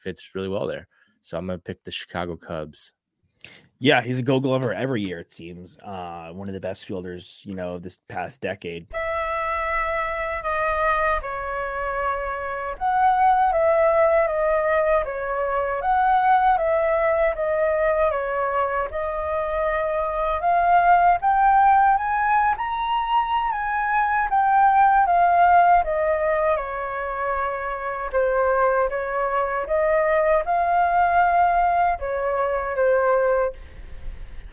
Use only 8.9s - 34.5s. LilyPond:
\new Staff \with { instrumentName = "flute" } { \time 4/4 \tempo 4 = 78 e''2 dis''4 cis''4~ | cis''4 fis''4 e''4 dis''4 | cis''4 fis''4 e''4 dis''4 | cis''4 dis''2 f''4 |
g''4 gis''8. ais''4~ ais''16 gis''4 | g''4 f''4 dis''4 cis''4~ | cis''4 c''4 cis''4 dis''4 | f''2 cis''4 c''4 | }